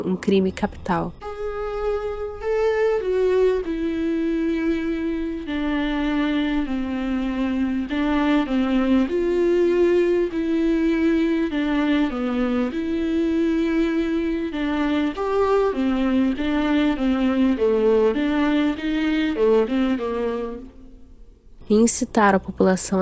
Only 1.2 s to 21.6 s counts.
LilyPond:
\new Staff \with { instrumentName = "viola" } { \time 4/4 \tempo 4 = 99 gis'2 a'4 fis'4 | e'2. d'4~ | d'4 c'2 d'4 | c'4 f'2 e'4~ |
e'4 d'4 b4 e'4~ | e'2 d'4 g'4 | c'4 d'4 c'4 a4 | d'4 dis'4 a8 c'8 ais4 | }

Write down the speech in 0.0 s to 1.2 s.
um crime capital